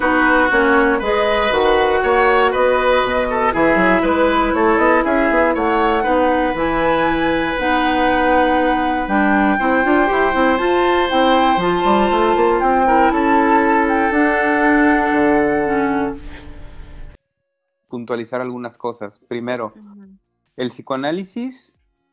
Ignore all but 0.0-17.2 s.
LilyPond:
<<
  \new Staff \with { instrumentName = "flute" } { \time 4/4 \tempo 4 = 119 b'4 cis''4 dis''4 fis''4~ | fis''4 dis''2 e''4 | b'4 cis''8 dis''8 e''4 fis''4~ | fis''4 gis''2 fis''4~ |
fis''2 g''2~ | g''4 a''4 g''4 a''4~ | a''4 g''4 a''4. g''8 | fis''1 | }
  \new Staff \with { instrumentName = "oboe" } { \time 4/4 fis'2 b'2 | cis''4 b'4. a'8 gis'4 | b'4 a'4 gis'4 cis''4 | b'1~ |
b'2. c''4~ | c''1~ | c''4. ais'8 a'2~ | a'1 | }
  \new Staff \with { instrumentName = "clarinet" } { \time 4/4 dis'4 cis'4 gis'4 fis'4~ | fis'2. e'4~ | e'1 | dis'4 e'2 dis'4~ |
dis'2 d'4 e'8 f'8 | g'8 e'8 f'4 e'4 f'4~ | f'4. e'2~ e'8 | d'2. cis'4 | }
  \new Staff \with { instrumentName = "bassoon" } { \time 4/4 b4 ais4 gis4 dis4 | ais4 b4 b,4 e8 fis8 | gis4 a8 b8 cis'8 b8 a4 | b4 e2 b4~ |
b2 g4 c'8 d'8 | e'8 c'8 f'4 c'4 f8 g8 | a8 ais8 c'4 cis'2 | d'2 d2 | }
>>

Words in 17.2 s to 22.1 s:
puntualizar algunas cosas. Primero, el psicoanálisis,